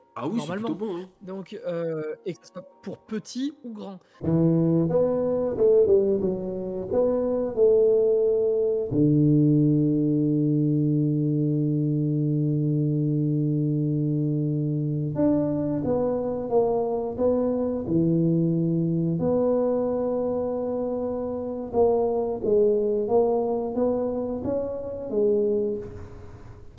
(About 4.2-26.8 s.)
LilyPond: \new Staff \with { instrumentName = "tuba" } { \time 4/4 \tempo 4 = 89 e4 b4 a8 g8 fis4 | b4 a2 d4~ | d1~ | d1~ |
d16 d'4 b4 ais4 b8.~ | b16 e2 b4.~ b16~ | b2 ais4 gis4 | ais4 b4 cis'4 gis4 | }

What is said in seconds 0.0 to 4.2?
Ah oui, c'est normalement. plutôt bon. hein. Donc, euh, et que ce soit pour petit ou grand.